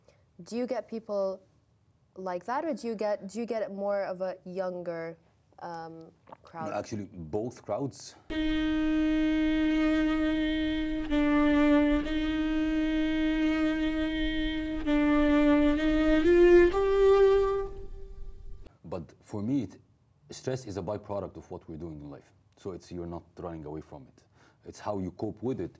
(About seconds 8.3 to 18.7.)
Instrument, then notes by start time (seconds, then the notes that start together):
viola
8.30 D#4
11.09 D4
12.05 D#4
14.85 D4
15.77 D#4
16.23 F4
16.72 G4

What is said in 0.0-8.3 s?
Do you get people like that, or do you get do you get more of a younger um, crowd? Actually, both crowds.